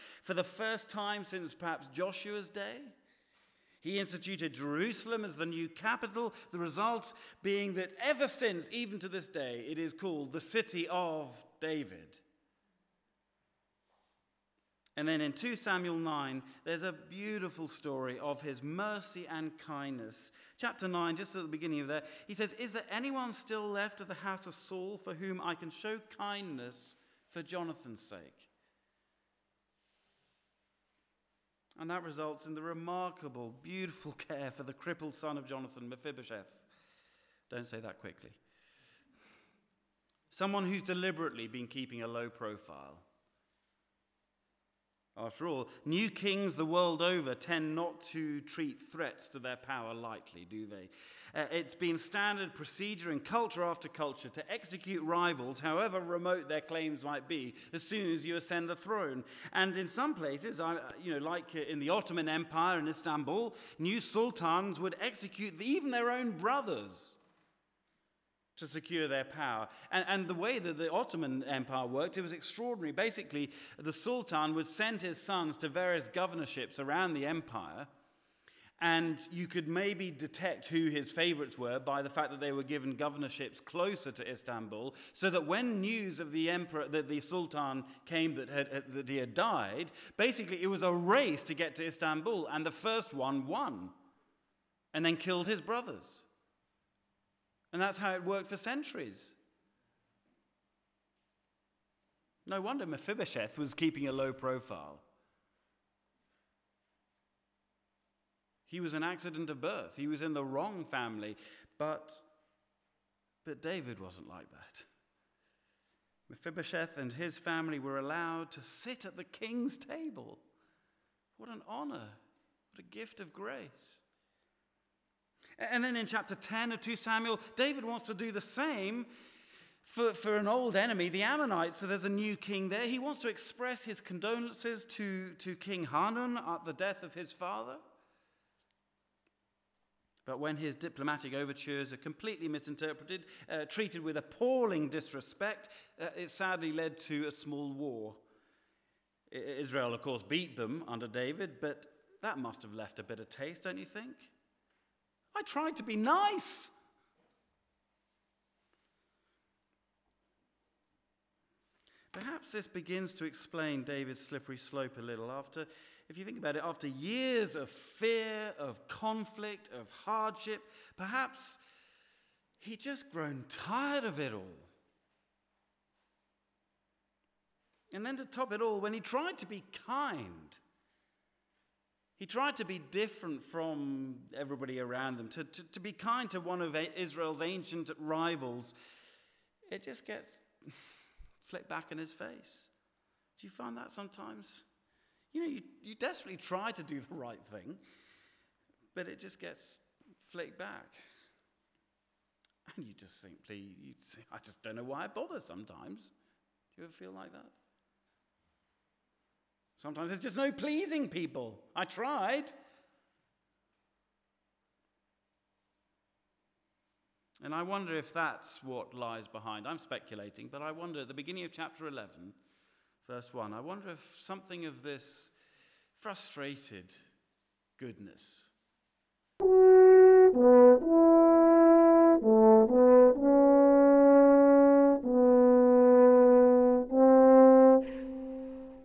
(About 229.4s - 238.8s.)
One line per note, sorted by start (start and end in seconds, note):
229.40 230.33 F#4
230.33 230.80 B3
230.81 232.21 E4
232.21 232.67 A3
232.67 233.14 B3
233.14 235.02 C#4
235.03 236.89 B3
236.89 237.82 C4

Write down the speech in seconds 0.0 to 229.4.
for the first time since perhaps Joshua's day. He instituted Jerusalem as the new capital, the result being that ever since, even to this day, it is called the city of David. And then in 2 Samuel 9, there's a beautiful story of his mercy and kindness. Chapter 9, just at the beginning of that, he says, Is there anyone still left of the house of Saul for whom I can show kindness for Jonathan's sake? And that results in the remarkable, beautiful care for the crippled son of Jonathan, Mephibosheth. Don't say that quickly. Someone who's deliberately been keeping a low profile after all, new kings the world over tend not to treat threats to their power lightly, do they? Uh, it's been standard procedure in culture after culture to execute rivals, however remote their claims might be, as soon as you ascend the throne. And in some places, you know, like in the Ottoman Empire in Istanbul, new sultans would execute even their own brothers to secure their power. And, and, the way that the Ottoman Empire worked, it was extraordinary. Basically, the Sultan would send his sons to various governorships around the empire, and you could maybe detect who his favorites were by the fact that they were given governorships closer to Istanbul, so that when news of the emperor, that the Sultan came that, had, that he had died, basically it was a race to get to Istanbul, and the first one won, and then killed his brothers. And that's how it worked for centuries. No wonder Mephibosheth was keeping a low profile. He was an accident of birth. He was in the wrong family. But, but David wasn't like that. Mephibosheth and his family were allowed to sit at the king's table. What an honor. What a gift of grace. And then in chapter 10 of 2 Samuel, David wants to do the same for, for an old enemy, the Ammonites. So there's a new king there. He wants to express his condolences to, to King Hanun at the death of his father. But when his diplomatic overtures are completely misinterpreted, uh, treated with appalling disrespect, uh, it sadly led to a small war. Israel, of course, beat them under David, but that must have left a bitter taste, don't you think? I tried to be nice. Perhaps this begins to explain David's slippery slope a little. After, if you think about it, after years of fear, of conflict, of hardship, perhaps he'd just grown tired of it all. And then to top it all, when he tried to be kind, he tried to be different from everybody around them, to, to, to be kind to one of Israel's ancient rivals. It just gets flipped back in his face. Do you find that sometimes? You know, you, you desperately try to do the right thing, but it just gets flicked back. And you just simply, you say, I just don't know why I bother sometimes. Do you ever feel like that? Sometimes there's just no pleasing people. I tried. And I wonder if that's what lies behind. I'm speculating, but I wonder at the beginning of chapter 11, verse 1, I wonder if something of this frustrated goodness